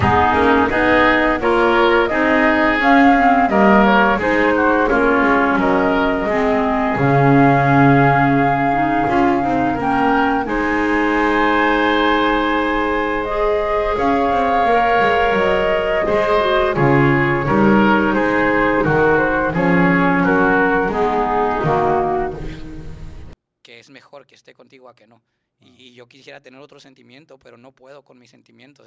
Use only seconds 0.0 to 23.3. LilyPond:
<<
  \new Staff \with { instrumentName = "flute" } { \time 4/4 \tempo 4 = 86 gis'4 dis''4 cis''4 dis''4 | f''4 dis''8 cis''8 c''4 cis''4 | dis''2 f''2~ | f''2 g''4 gis''4~ |
gis''2. dis''4 | f''2 dis''2 | cis''2 c''4 ais'8 c''8 | cis''4 ais'4 gis'4 fis'4 | }
  \new Staff \with { instrumentName = "oboe" } { \time 4/4 dis'4 gis'4 ais'4 gis'4~ | gis'4 ais'4 gis'8 fis'8 f'4 | ais'4 gis'2.~ | gis'2 ais'4 c''4~ |
c''1 | cis''2. c''4 | gis'4 ais'4 gis'4 fis'4 | gis'4 fis'4 dis'2 | }
  \new Staff \with { instrumentName = "clarinet" } { \time 4/4 b8 cis'8 dis'4 f'4 dis'4 | cis'8 c'8 ais4 dis'4 cis'4~ | cis'4 c'4 cis'2~ | cis'8 dis'8 f'8 dis'8 cis'4 dis'4~ |
dis'2. gis'4~ | gis'4 ais'2 gis'8 fis'8 | f'4 dis'2. | cis'2 b4 ais4 | }
  \new Staff \with { instrumentName = "double bass" } { \time 4/4 gis8 ais8 b4 ais4 c'4 | cis'4 g4 gis4 ais8 gis8 | fis4 gis4 cis2~ | cis4 cis'8 c'8 ais4 gis4~ |
gis1 | cis'8 c'8 ais8 gis8 fis4 gis4 | cis4 g4 gis4 dis4 | f4 fis4 gis4 dis4 | }
>>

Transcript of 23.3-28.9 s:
que es mejor que esté contigo a que no. Y, yo quisiera tener otro sentimiento, pero no puedo con mis sentimientos.